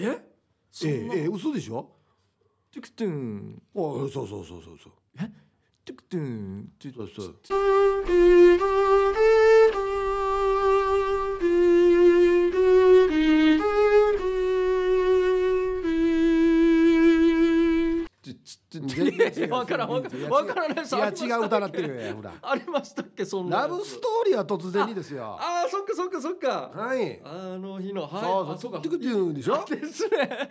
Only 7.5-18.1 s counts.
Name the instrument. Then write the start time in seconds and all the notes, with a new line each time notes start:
viola
7.50 G4
8.08 F4
8.58 G4
9.14 A4
9.73 G4
11.40 F4
12.53 F#4
13.09 D#4
13.59 G#4
14.19 F#4
15.83 E4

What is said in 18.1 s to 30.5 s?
トゥトゥ全トゥ然違うわからんわからんいやわからないいや違う歌なってるよほらありましたっけそんなラブストーリーは突然にですよああそっかそっかそっかはいあの日のはいそうあそうテクテューンでしょですね